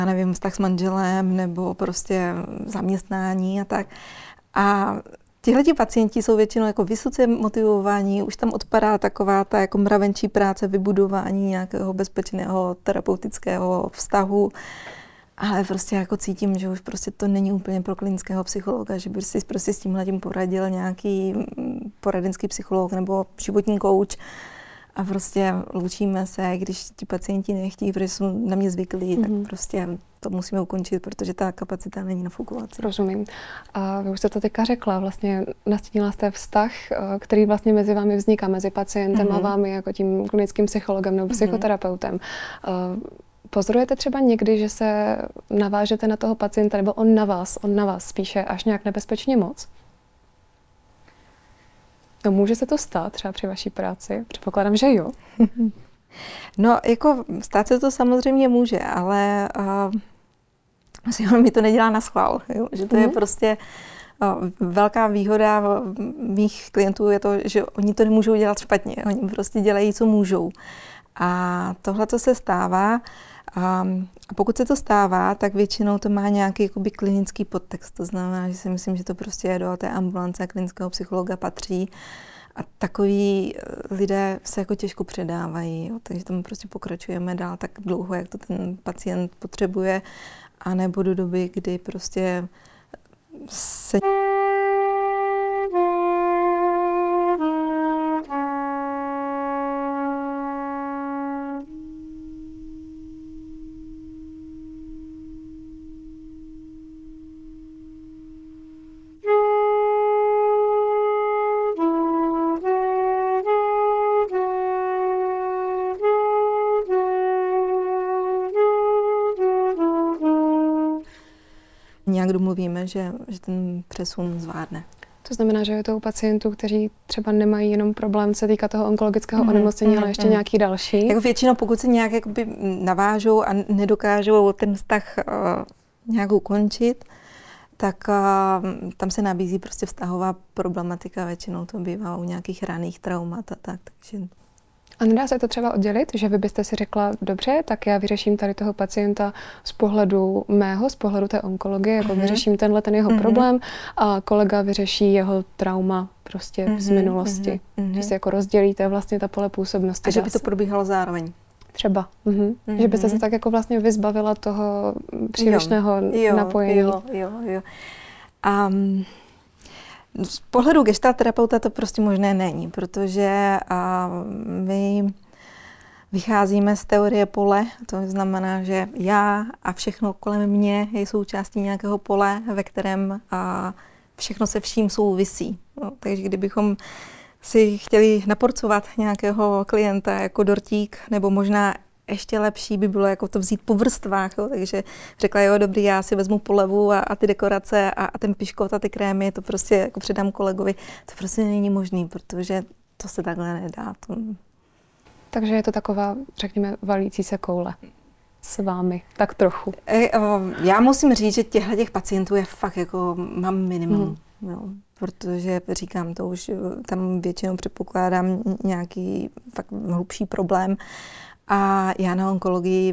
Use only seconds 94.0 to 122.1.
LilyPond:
\new Staff \with { instrumentName = "saxophone" } { \time 4/4 \tempo 4 = 71 g'2 f'2 | dis'4 cis'2.~ | cis'4 dis'2.~ | dis'1~ |
dis'2 gis'2~ | gis'4 e'4 fis'4 gis'4 | fis'2 gis'4 fis'4~ | fis'4 gis'4 fis'8 e'8 dis'4 | }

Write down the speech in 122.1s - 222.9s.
nějak domluvíme, že, že ten přesun zvládne. To znamená, že je to u pacientů, kteří třeba nemají jenom problém se týká toho onkologického mm-hmm. onemocnění, ale ještě mm-hmm. nějaký další. Jako většinou, pokud se nějak jakoby navážou a nedokážou ten vztah uh, nějak ukončit, tak uh, tam se nabízí prostě vztahová problematika, většinou to bývá u nějakých raných traumat a tak, takže a nedá se to třeba oddělit, že vy byste si řekla, dobře, tak já vyřeším tady toho pacienta z pohledu mého, z pohledu té onkologie, jako mm-hmm. vyřeším tenhle ten jeho mm-hmm. problém a kolega vyřeší jeho trauma prostě mm-hmm. z minulosti. Mm-hmm. Že si jako rozdělíte vlastně ta pole působnosti. A že by to probíhalo zároveň. Třeba. Mm-hmm. Mm-hmm. Že byste se tak jako vlastně vyzbavila toho přílišného jo, napojení. Jo, jo, jo. Um, z pohledu gestalterapeuta to prostě možné není, protože a, my vycházíme z teorie pole, to znamená, že já a všechno kolem mě je součástí nějakého pole, ve kterém a, všechno se vším souvisí. No, takže kdybychom si chtěli naporcovat nějakého klienta jako dortík, nebo možná ještě lepší by bylo jako to vzít po vrstvách, jo? takže řekla, jo, dobrý, já si vezmu polevu a, a ty dekorace a, a ten piškot a ty krémy, to prostě jako předám kolegovi. To prostě není možný, protože to se takhle nedá. To... Takže je to taková, řekněme, valící se koule s vámi, tak trochu. E, o, já musím říct, že těchto těch pacientů je fakt jako, mám minimum. Hmm. Jo, protože říkám, to už tam většinou předpokládám nějaký fakt hlubší problém. A já na onkologii